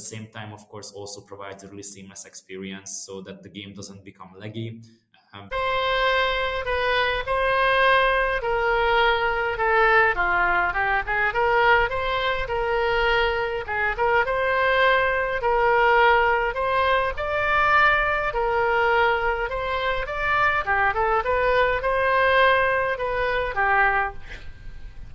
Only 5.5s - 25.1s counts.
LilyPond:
\new Staff \with { instrumentName = "oboe" } { \time 4/4 \tempo 4 = 103 c''2 b'4 c''4~ | c''4 ais'2 a'4 | f'4 g'8 gis'8 ais'4 c''4 | ais'2 gis'8 ais'8 c''4~ |
c''4 ais'2 c''4 | d''2 ais'2 | c''4 d''4 g'8 a'8 b'4 | c''2 b'4 g'4 | }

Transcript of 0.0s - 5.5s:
same time of course also provides a really seamless experience so that the game doesn't become laggy um,